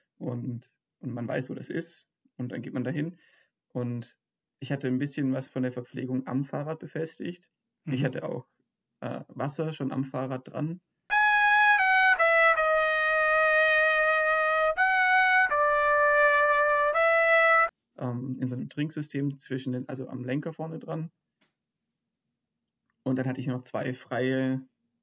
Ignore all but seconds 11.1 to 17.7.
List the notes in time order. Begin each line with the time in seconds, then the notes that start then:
11.10 G#5
11.78 F#5
12.18 E5
12.56 D#5
14.76 F#5
15.50 D5
16.93 E5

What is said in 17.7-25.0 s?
ähm, in so einem Trinksystem zwischen den, also am Lenker vorne dran. Und dann hatte ich noch zwei freie